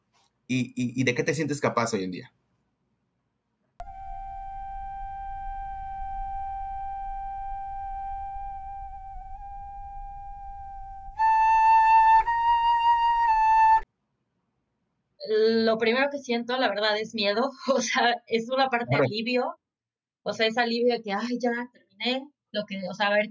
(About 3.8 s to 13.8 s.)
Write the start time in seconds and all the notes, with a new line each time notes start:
3.80 G5
11.17 A5
12.25 A#5
13.27 A5